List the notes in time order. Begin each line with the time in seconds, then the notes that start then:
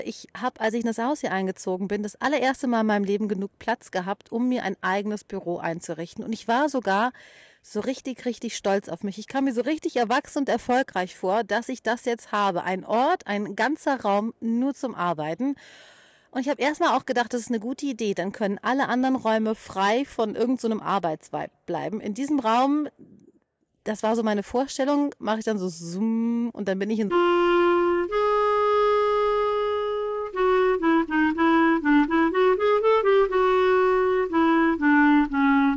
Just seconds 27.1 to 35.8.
27.10 F4
28.08 G#4
30.33 F#4
30.79 E4
31.08 D#4
31.35 E4
31.81 D4
32.07 E4
32.31 F#4
32.57 G#4
32.81 A4
33.03 G4
33.28 F#4
34.29 E4
34.77 D4
35.28 C#4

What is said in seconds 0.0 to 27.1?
Ich habe, als ich in das Haus hier eingezogen bin, das allererste Mal in meinem Leben genug Platz gehabt, um mir ein eigenes Büro einzurichten. Und ich war sogar so richtig, richtig stolz auf mich. Ich kam mir so richtig erwachsen und erfolgreich vor, dass ich das jetzt habe. Ein Ort, ein ganzer Raum nur zum Arbeiten. Und ich habe erstmal auch gedacht, das ist eine gute Idee. Dann können alle anderen Räume frei von irgendeinem so Arbeitsweib bleiben. In diesem Raum, das war so meine Vorstellung, mache ich dann so zoom und dann bin ich in